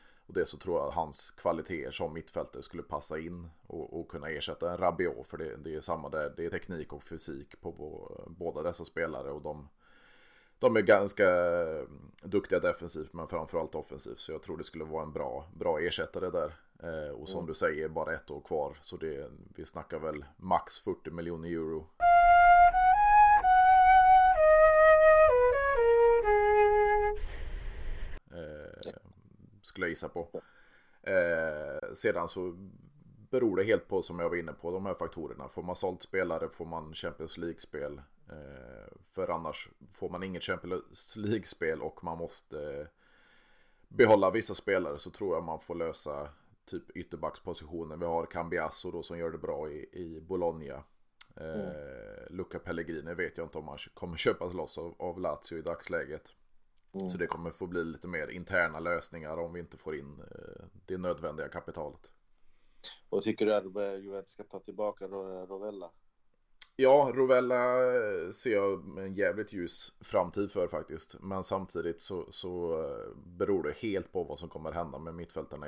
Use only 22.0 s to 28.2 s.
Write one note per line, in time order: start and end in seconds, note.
22.00 22.70 F5
22.71 22.93 F#5
22.93 23.40 G#5
23.41 24.35 F#5
24.35 25.28 D#5
25.28 25.52 B4
25.52 25.75 C#5
25.75 26.22 A#4
26.22 27.16 G#4